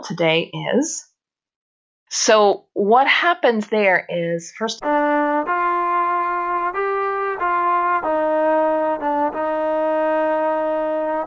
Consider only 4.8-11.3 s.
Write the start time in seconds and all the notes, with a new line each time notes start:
4.83 D4
5.46 F4
6.74 G4
7.39 F4
8.03 D#4
9.00 D4
9.33 D#4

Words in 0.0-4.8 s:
today is so what happens there is, first